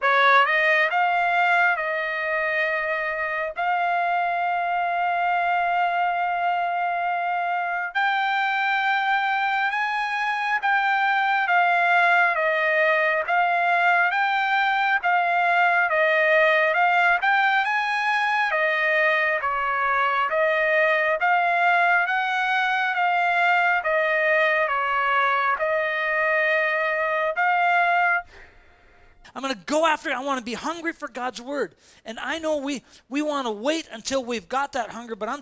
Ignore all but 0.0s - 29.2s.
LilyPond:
\new Staff \with { instrumentName = "trumpet" } { \time 4/4 \tempo 4 = 68 cis''8 dis''8 f''4 dis''2 | f''1~ | f''4 g''2 gis''4 | g''4 f''4 dis''4 f''4 |
g''4 f''4 dis''4 f''8 g''8 | gis''4 dis''4 cis''4 dis''4 | f''4 fis''4 f''4 dis''4 | cis''4 dis''2 f''4 | }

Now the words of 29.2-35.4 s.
I'm going to go after it. I want to be hungry for God's word. And I know we, we want to wait until we've got that hunger, but I'm